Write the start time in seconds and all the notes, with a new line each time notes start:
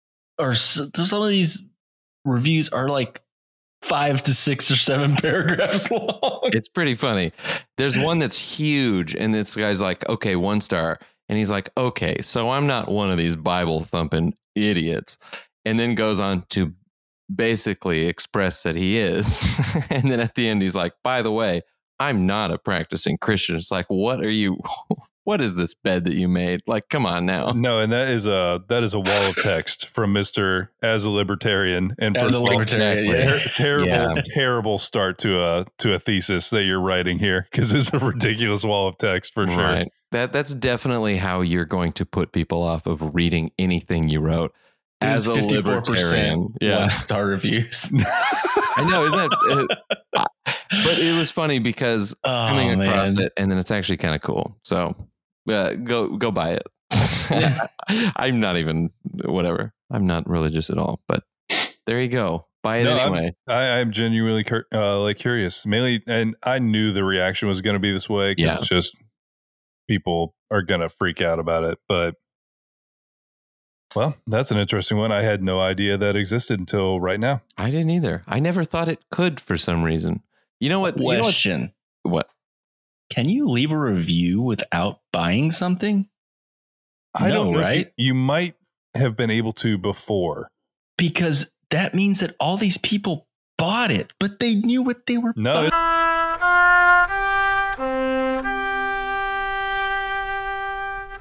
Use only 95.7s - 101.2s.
95.70 E4
96.40 F4
97.07 G4
97.77 C4
98.42 G4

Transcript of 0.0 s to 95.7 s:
are some of these reviews are like five to six or seven paragraphs long. it's pretty funny. There's one that's huge, and this guy's like, okay, one star. And he's like, okay, so I'm not one of these Bible thumping idiots. And then goes on to basically express that he is. and then at the end, he's like, by the way, I'm not a practicing Christian. It's like, what are you? What is this bed that you made? Like, come on now. No, and that is a that is a wall of text from Mister as a libertarian and As a like, libertarian, exactly. yeah. terrible Yeah. terrible start to a to a thesis that you're writing here because it's a mm-hmm. ridiculous wall of text for sure. Right. That that's definitely how you're going to put people off of reading anything you wrote. It As a 54% libertarian, yeah, star reviews. I know, isn't that? uh, I- but it was funny because Oh, coming across man. it, and then it's actually kind of cool. So, uh, go go buy it. I'm not even whatever. I'm not religious at all, but there you go. Buy it No, I'm- anyway. I, I'm genuinely cur- uh, like curious, mainly, and I knew the reaction was going to be this way because Yeah. it's just people are going to freak out about it. But well, that's an interesting one. I had no idea that existed until right now. I didn't either. I never thought it could for some reason. You know what? You know what? Question: what? Can you leave a review without buying something? I don't know. right? You, you might have been able to before. Because that means that all these people bought it, but they knew what they were No, buying.